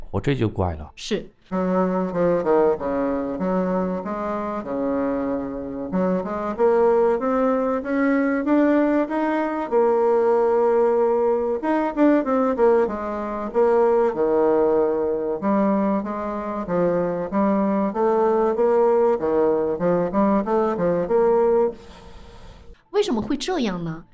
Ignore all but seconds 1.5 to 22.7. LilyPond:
\new Staff \with { instrumentName = "bassoon" } { \time 4/4 \tempo 4 = 95 fis4 f8 dis8 cis4 fis4 | gis4 cis2 fis8 gis8 | ais4 c'4 cis'4 d'4 | dis'4 ais2. |
dis'8 d'8 c'8 ais8 gis4 ais4 | dis2 g4 gis4 | f4 g4 a4 ais4 | dis4 f8 g8 a8 f8 ais4 | }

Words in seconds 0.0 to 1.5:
哦，这就怪了。是